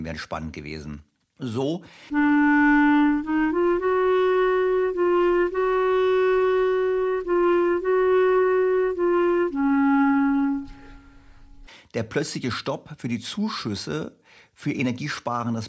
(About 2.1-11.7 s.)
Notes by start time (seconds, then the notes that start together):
2.10 D4
3.23 D#4
3.52 F4
3.79 F#4
4.93 F4
5.51 F#4
7.24 F4
7.80 F#4
8.94 F4
9.50 C#4